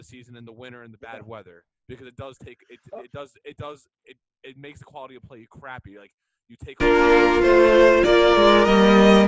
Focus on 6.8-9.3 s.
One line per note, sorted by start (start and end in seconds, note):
6.80 7.41 A#3
6.80 7.41 D4
6.80 8.00 F4
6.80 7.41 A#4
7.41 8.03 A3
7.41 8.67 F4
7.41 8.04 C5
8.04 8.36 A#3
8.04 9.27 A#4
8.04 8.64 D5
8.36 8.66 G#3
8.64 9.27 G3
8.64 9.27 A#3
8.64 9.26 D#5